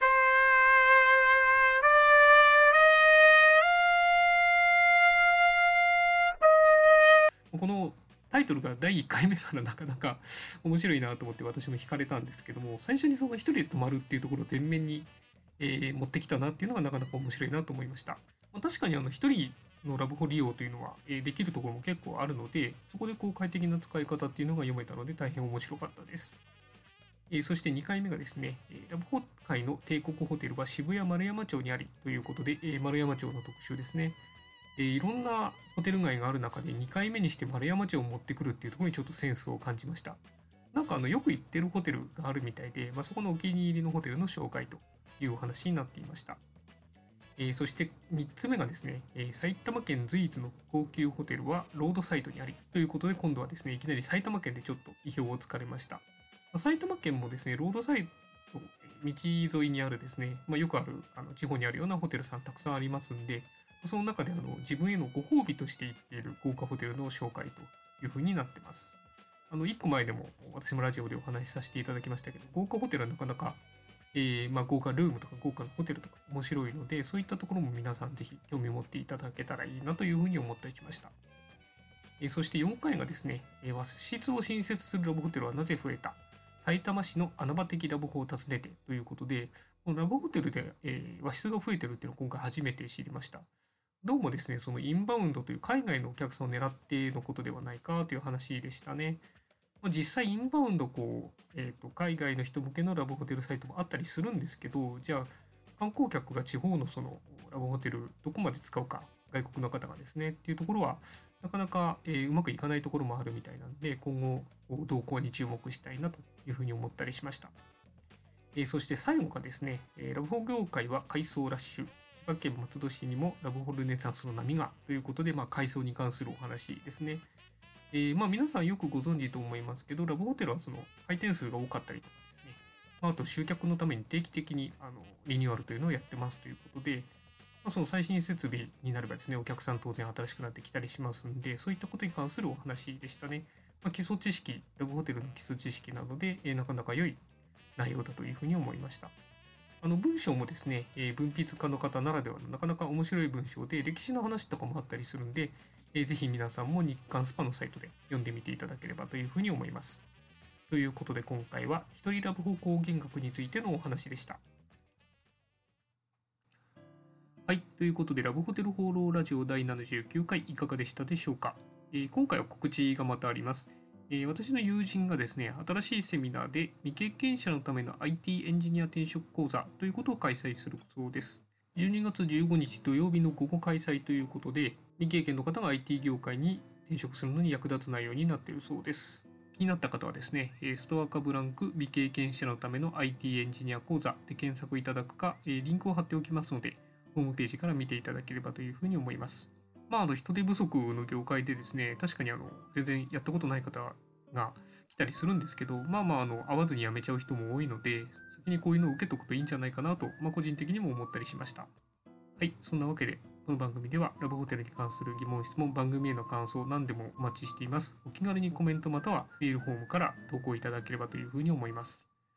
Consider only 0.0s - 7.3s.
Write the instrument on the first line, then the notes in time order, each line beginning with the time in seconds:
trumpet
0.01 C5
1.82 D5
2.72 D#5
3.61 F5
6.41 D#5